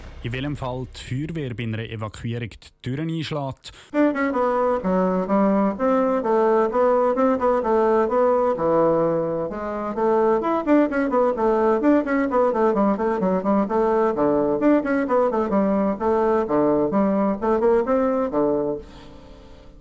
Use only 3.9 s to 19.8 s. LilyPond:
\new Staff \with { instrumentName = "bassoon" } { \time 4/4 \tempo 4 = 129 d'8 cis'8 b4 fis4 g4 | c'4 a4 b4 c'8 b8 | a4 b4 e2 | gis4 a4 e'8 d'8 cis'8 b8 |
a4 d'8 cis'8 b8 a8 g8 a8 | fis8 g8 a4 d4 d'8 cis'8 | b8 a8 g4 a4 d4 | g4 a8 ais8 c'4 d4 | }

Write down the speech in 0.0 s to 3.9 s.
In welchem Fall die Feuerwehr bei einer Evakuierung die Türen einschlägt